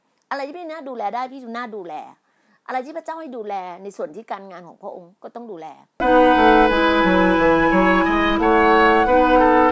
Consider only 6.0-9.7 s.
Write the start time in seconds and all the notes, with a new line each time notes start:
6.00 B3 D#4 B4 F#5
6.36 A3
6.69 G#3 E4 G#5
7.04 F#3
7.37 E3
7.71 F#3 C#5
8.04 G#3 D#5
8.38 A3 C#5 F#5
9.05 B3 D#4 B4
9.39 A4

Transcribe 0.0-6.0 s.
อะไรที่พี่น่าดูแลได้พี่ดีน่าดูแลอะไรที่พระเจ้าให้ดูแลในส่วนที่การงานของพระองค์ก็ต้องดูแล